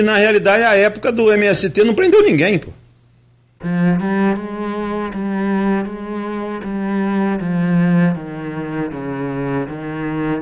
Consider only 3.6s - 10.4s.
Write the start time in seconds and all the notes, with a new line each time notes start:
3.62 F3
4.00 G3
4.36 G#3
5.13 G3
5.85 G#3
6.63 G3
7.40 F3
8.15 D#3
8.91 C#3
9.68 D#3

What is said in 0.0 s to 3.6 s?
na realidade a época do MST não prendeu ninguém, pô.